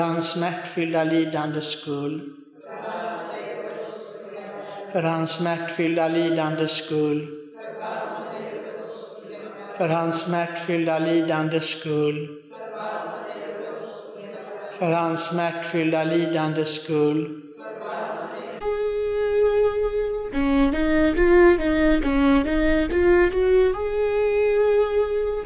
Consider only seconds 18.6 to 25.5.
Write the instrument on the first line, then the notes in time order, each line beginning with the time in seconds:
viola
18.60 G#4
20.32 C#4
20.72 D#4
21.15 F4
21.58 D#4
22.02 C#4
22.45 D#4
22.91 F4
23.31 F#4
23.73 G#4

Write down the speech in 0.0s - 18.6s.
hans smärtfyllda lidandes skull. För hans smärtfyllda lidandes skull. För hans smärtfyllda lidandes skull. För hans smärtfyllda lidandes skull.